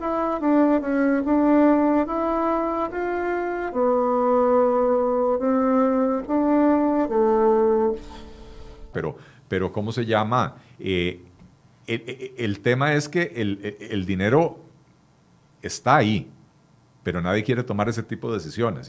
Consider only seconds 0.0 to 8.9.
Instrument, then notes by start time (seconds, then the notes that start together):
bassoon
0.00 E4
0.40 D4
0.81 C#4
1.25 D4
2.06 E4
2.91 F4
3.72 B3
5.38 C4
6.27 D4
7.08 A3